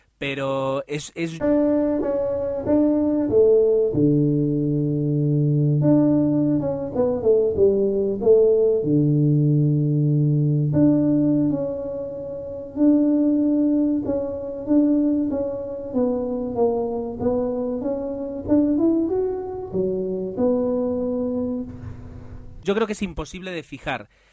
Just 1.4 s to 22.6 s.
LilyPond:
\new Staff \with { instrumentName = "tuba" } { \time 4/4 \tempo 4 = 95 d'4 cis'4 d'4 a4 | d2. d'4~ | d'16 cis'8 b8 a8 g4 a4 d16~ | d2~ d8. d'4~ d'16 |
cis'2 d'2 | cis'4 d'4 cis'4 b4 | ais4 b4 cis'4 d'8 e'8 | fis'4 fis4 b2 | }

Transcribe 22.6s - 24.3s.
yo creo que es imposible de fijar.